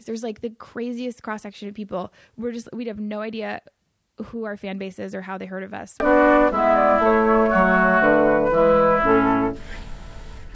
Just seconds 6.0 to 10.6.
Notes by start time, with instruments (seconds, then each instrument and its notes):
6.00 bassoon B3, clarinet D4, oboe F#4, flute D5
6.50 bassoon G#3, clarinet B3, oboe E4, flute E5
6.75 flute D5
6.99 bassoon A3, clarinet A3, flute C#5
7.49 bassoon F#3, oboe F#4
8.00 bassoon D3, flute B4
8.50 bassoon E3, clarinet G#3, oboe E4
9.02 bassoon A2, clarinet C#4, flute A4